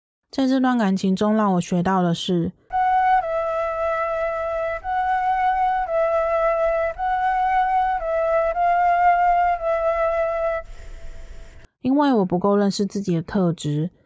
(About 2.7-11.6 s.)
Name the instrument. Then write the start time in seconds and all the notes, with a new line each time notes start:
flute
2.70 F#5
3.21 E5
4.81 F#5
5.86 E5
6.95 F#5
8.00 E5
8.53 F5
9.58 E5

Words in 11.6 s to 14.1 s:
因为我不够认识自己的特质，